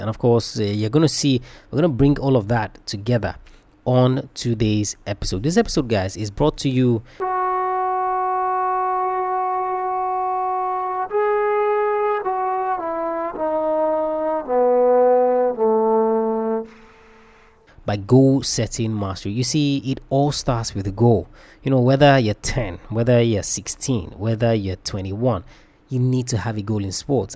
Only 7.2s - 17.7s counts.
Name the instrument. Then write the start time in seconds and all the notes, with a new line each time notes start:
trombone
7.20 F#4
11.10 G#4
12.24 F#4
12.79 E4
13.35 D#4
14.45 B3
15.54 A3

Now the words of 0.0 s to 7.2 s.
And of course uh, you're going to see we're going to bring all of that together on today's episode. This episode, guys, is brought to you